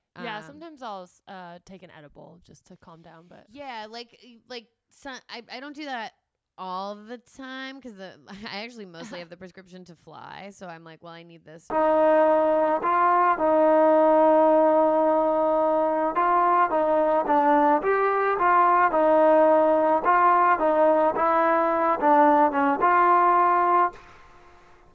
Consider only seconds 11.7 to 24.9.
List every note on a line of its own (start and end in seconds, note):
11.70 12.81 D#4
12.82 13.38 F4
13.38 16.15 D#4
16.15 16.70 F4
16.70 17.25 D#4
17.26 17.82 D4
17.82 18.37 G4
18.38 18.91 F4
18.91 20.02 D#4
20.04 20.59 F4
20.59 21.14 D#4
21.16 21.99 E4
22.00 22.51 D4
22.51 22.79 C#4
22.81 23.92 F4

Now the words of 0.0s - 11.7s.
yeah, Um, sometimes I'll uh, take an edible just to calm down, but Yeah, like like some, I I don't do that all the time because I actually mostly have the prescription to fly, so I'm like, well, I need this